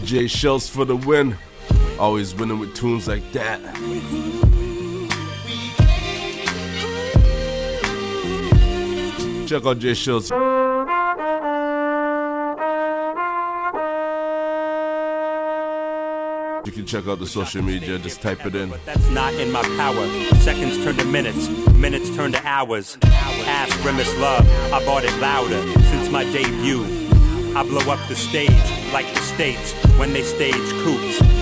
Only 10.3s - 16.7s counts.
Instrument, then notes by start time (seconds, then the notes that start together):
trombone
10.30 C4
10.86 F4
11.18 D#4
11.42 D4
12.58 D#4
13.16 F4
13.75 D#4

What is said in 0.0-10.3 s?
J-Shiltz for the win. Always winning with tunes like that. Check out J-Shiltz.